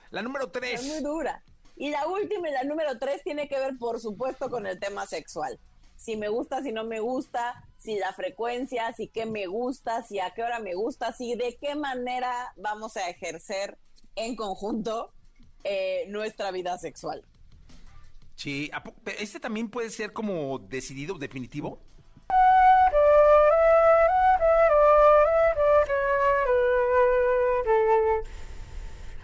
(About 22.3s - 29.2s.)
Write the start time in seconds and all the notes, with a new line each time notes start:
22.30 F#5
22.91 D5
23.50 E5
24.07 F#5
24.39 E5
24.68 D5
25.24 E5
25.55 D5
25.87 C#5
26.45 B4
27.65 A4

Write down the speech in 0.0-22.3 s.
La número tres. Es muy dura. Y la última y la número tres tiene que ver, por supuesto, con el tema sexual. Si me gusta, si no me gusta, si la frecuencia, si qué me gusta, si a qué hora me gusta, si de qué manera vamos a ejercer en conjunto eh, nuestra vida sexual. Sí, ¿a po- pero este también puede ser como decidido, definitivo.